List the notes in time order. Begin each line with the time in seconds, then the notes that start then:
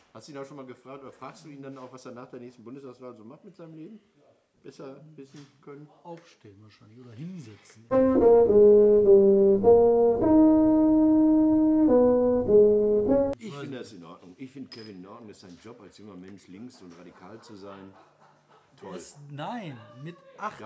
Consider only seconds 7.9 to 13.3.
7.91 C4
8.19 A#3
8.47 G#3
9.04 G3
9.63 A#3
10.21 D#4
11.87 B3
12.47 G#3
13.07 C#4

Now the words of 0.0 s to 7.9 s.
Hast du ihn auch schon mal gefragt oder fragst du ihn dann auch, was er nach der nächsten Bundestagswahl so macht mit seinem Leben? Besser wissen können? Aufstehen wahrscheinlich oder hinsetzen.